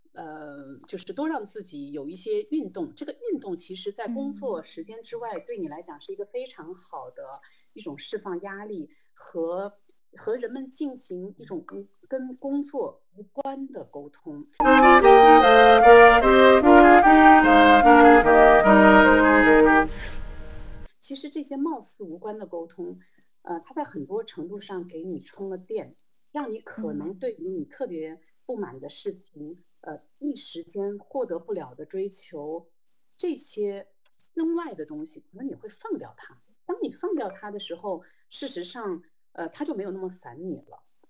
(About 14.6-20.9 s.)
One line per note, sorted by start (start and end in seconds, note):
14.60 15.01 C4
14.60 14.81 D#4
14.60 14.81 C5
14.60 15.00 G#5
14.81 15.00 F4
14.81 15.01 D5
15.00 15.41 A#3
15.00 15.20 G4
15.00 15.81 D#5
15.00 15.42 G5
15.22 15.39 D#4
15.39 15.82 A3
15.39 15.79 C5
15.39 16.21 F5
15.81 16.21 A#3
15.81 16.22 A#4
15.81 16.20 D5
16.20 16.60 C4
16.20 16.62 G4
16.20 16.61 C5
16.20 16.61 D#5
16.60 17.01 D4
16.60 17.02 F4
16.60 16.82 A#4
16.60 17.02 F5
16.82 17.02 G#4
17.02 17.42 D#4
17.02 17.80 D#4
17.02 17.42 G4
17.02 17.42 G5
17.42 17.83 G#3
17.42 17.83 C5
17.42 18.23 F5
17.80 18.22 A#3
17.80 18.21 D4
17.80 18.03 A#4
18.03 18.23 G#4
18.21 18.62 D#3
18.21 18.62 A#3
18.21 18.63 G4
18.21 19.04 D#5
18.63 19.04 G3
18.63 19.86 D#4
18.63 19.22 A#4
19.04 19.43 G#3
19.04 19.43 C5
19.22 19.63 G#4
19.43 19.83 D#3
19.43 19.84 A#4
19.65 19.85 G4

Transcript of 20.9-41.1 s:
其实这些貌似无关的沟通，呃，它在很多程度上给你充了电，让你可能对于你特别不满的事情，呃，一时间获得不了的追求，这些。身外的东西，可能你会放掉它。当你放掉它的时候，事实上，呃，它就没有那么烦你了。